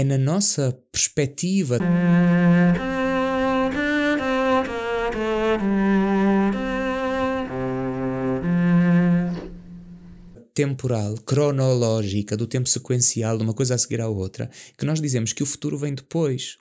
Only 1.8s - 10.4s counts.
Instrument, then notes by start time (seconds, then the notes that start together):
cello
1.80 F3
2.78 C4
3.74 D4
4.18 C4
4.66 A#3
5.13 A3
5.59 G3
6.53 C4
7.48 C3
8.41 F3